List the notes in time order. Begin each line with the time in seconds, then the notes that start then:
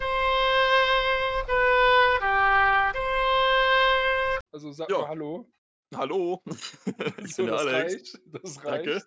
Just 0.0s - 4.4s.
0.00 C5
1.48 B4
2.20 G4
2.94 C5